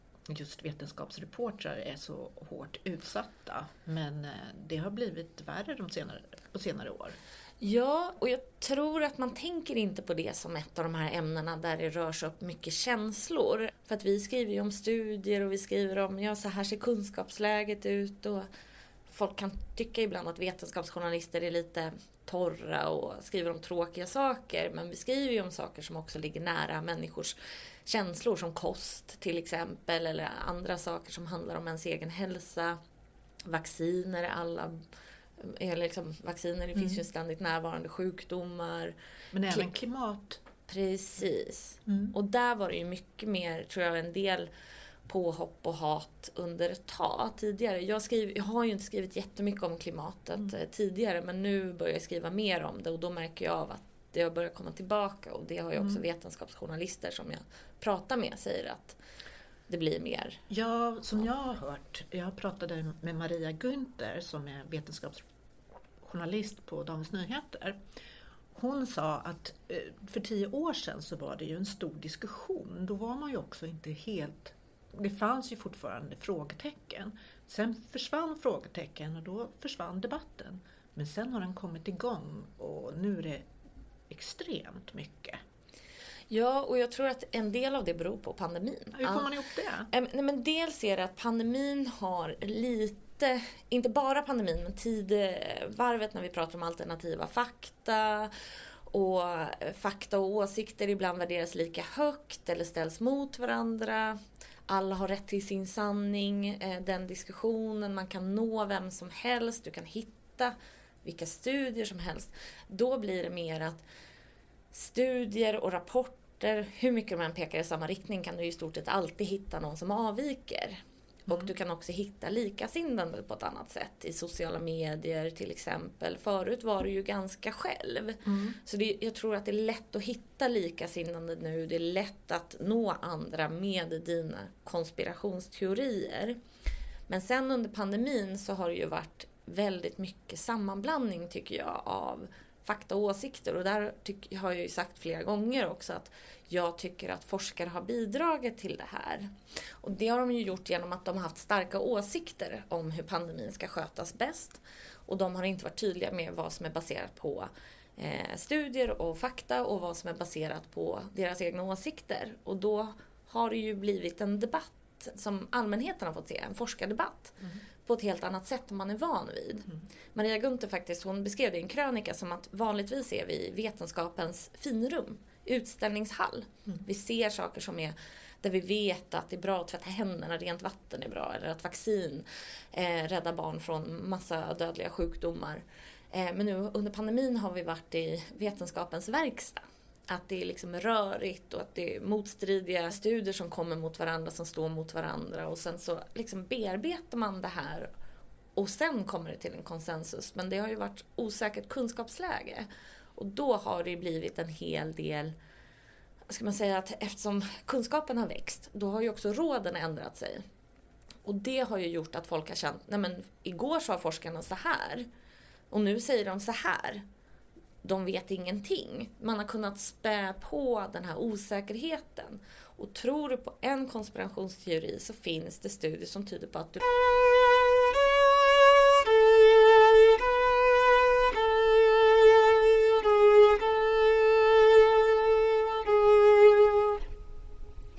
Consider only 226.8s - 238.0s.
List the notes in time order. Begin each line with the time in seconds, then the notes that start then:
226.80 B4
227.93 C#5
229.05 A4
230.19 B4
231.34 A4
233.02 G#4
233.59 A4
235.85 G#4